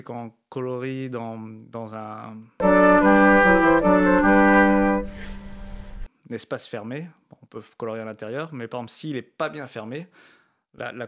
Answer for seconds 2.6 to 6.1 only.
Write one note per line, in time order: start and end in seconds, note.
2.60 3.01 F#3
2.60 3.43 D4
2.60 3.01 A4
2.60 3.01 D5
3.01 3.42 G3
3.01 3.82 G4
3.01 3.61 B4
3.43 3.61 F#3
3.43 3.81 E4
3.61 3.81 E3
3.61 3.80 C5
3.80 4.22 F#3
3.80 5.02 D4
3.80 4.22 A4
3.80 4.00 D5
4.04 4.24 C5
4.22 5.03 G3
4.22 5.03 G4
4.22 5.07 B4